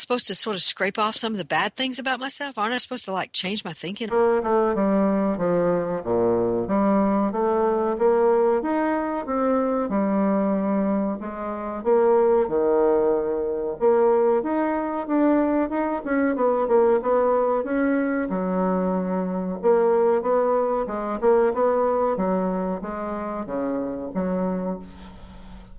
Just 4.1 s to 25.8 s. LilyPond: \new Staff \with { instrumentName = "bassoon" } { \time 4/4 \tempo 4 = 93 ais8 a8 g4 f4 ais,4 | g4 a4 ais4 dis'4 | c'4 g2 gis4 | ais4 dis2 ais4 |
dis'4 d'4 dis'8 cis'8 b8 ais8 | b4 cis'4 fis2 | ais4 b4 gis8 ais8 b4 | fis4 gis4 cis4 fis4 | }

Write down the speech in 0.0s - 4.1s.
supposed to sort of scrape off some of the bad things about myself? Aren't I supposed to like change my thinking?